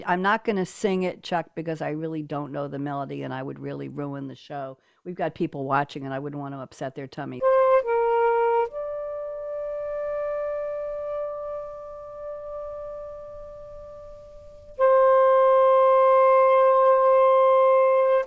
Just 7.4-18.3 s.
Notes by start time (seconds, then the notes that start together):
7.40 C5
7.82 A#4
8.68 D5
14.78 C5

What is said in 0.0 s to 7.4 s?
I'm not going to sing it, Chuck, because I really don't know the melody and I would really ruin the show. We've got people watching and I wouldn't want to upset their tummy.